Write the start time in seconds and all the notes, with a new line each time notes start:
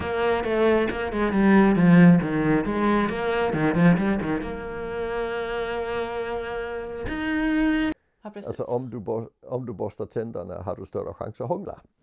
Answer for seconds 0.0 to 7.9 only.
0.00 A#3
0.44 A3
0.90 A#3
1.12 G#3
1.32 G3
1.75 F3
2.21 D#3
2.65 G#3
3.09 A#3
3.53 D#3
3.74 F3
3.97 G3
4.21 D#3
4.41 A#3
7.08 D#4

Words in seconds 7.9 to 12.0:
Ja, alltså om du, om du borstar tänderna har du större chans att hångla.